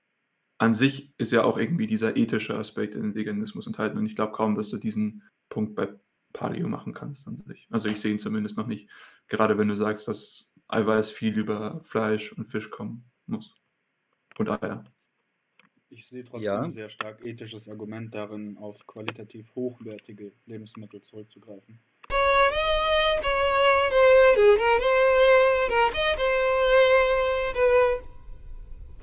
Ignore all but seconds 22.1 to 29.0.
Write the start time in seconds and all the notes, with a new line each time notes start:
22.10 C#5
22.52 D#5
23.23 C#5
23.90 C5
24.35 G#4
24.58 A#4
24.79 C5
25.69 A#4
25.93 D#5
26.17 C5
27.54 B4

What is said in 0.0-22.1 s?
an sich ist ja auch irgendwie dieser ethische Aspekt in Veganismus enthalten. Und ich glaube kaum, dass du diesen Punkt bei Paleo machen kannst an sich. Also ich sehe ihn zumindest noch nicht. Gerade wenn du sagst, dass Eiweiß viel über Fleisch und Fisch kommen muss. Und Eier. Ich sehe trotzdem ja. ein sehr stark ethisches Argument darin, auf qualitativ hochwertige Lebensmittel zurückzugreifen.